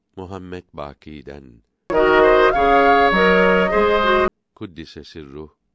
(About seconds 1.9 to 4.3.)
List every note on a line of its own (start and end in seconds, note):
1.90 2.49 D#3
1.90 2.53 F#4
1.90 2.22 A#4
1.90 2.51 D#5
2.22 2.52 C5
2.51 3.11 C#3
2.51 3.13 G#4
2.51 3.70 C#5
2.51 3.10 F5
3.11 3.70 F#3
3.11 3.69 A#4
3.11 4.28 D#5
3.69 4.28 G#3
3.69 3.99 G#4
3.69 4.28 C5
4.03 4.28 F#4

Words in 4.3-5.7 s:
kuddise sirruh